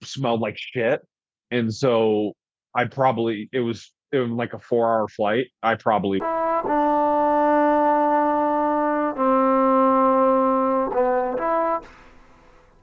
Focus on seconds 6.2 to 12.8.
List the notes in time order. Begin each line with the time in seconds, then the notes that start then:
6.20 E4
6.66 D4
9.15 C4
10.93 B3
11.37 E4